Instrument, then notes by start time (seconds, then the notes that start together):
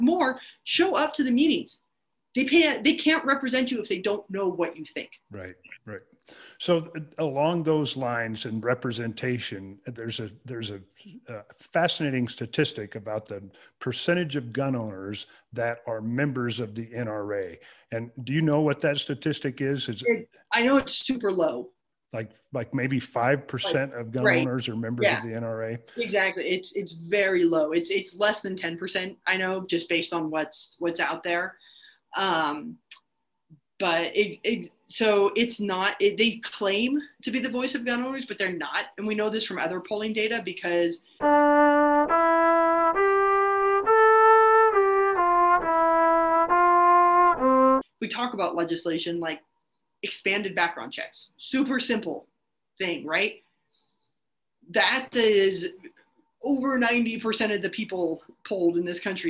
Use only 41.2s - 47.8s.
trombone
41.21 D4
42.08 E4
42.94 G4
43.86 A4
44.73 G4
45.16 F4
45.61 E4
46.49 F4
47.38 C4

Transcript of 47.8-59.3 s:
we talk about legislation like expanded background checks. Super simple thing, right? That is over 90% of the people polled in this country